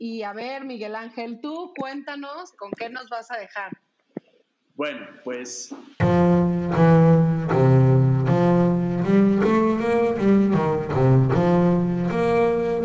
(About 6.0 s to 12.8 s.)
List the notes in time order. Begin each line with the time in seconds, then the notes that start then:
6.00 F3
6.75 E3
7.52 C3
8.28 F3
9.04 G3
9.43 A3
9.79 A#3
10.18 G3
10.54 D#3
10.93 C3
11.34 F3
12.10 A#3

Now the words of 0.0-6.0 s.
Y a ver, Miguel Ángel, tú cuéntanos con qué nos vas a dejar. Bueno, pues